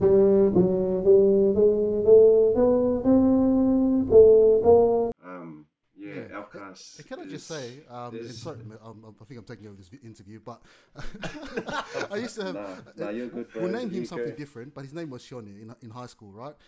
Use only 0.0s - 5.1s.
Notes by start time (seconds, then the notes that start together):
0.00 G3
0.54 F#3
1.04 G3
1.54 G#3
2.04 A3
2.55 B3
3.04 C4
4.10 A3
4.63 A#3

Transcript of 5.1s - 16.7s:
Um, yeah, Yeah. Can I just say, um, is- sorry, um, I think I'm taking over this interview, but I used to have. Nah, nah, you're good. We'll name him something different, but his name was Shoni in, in high school, right?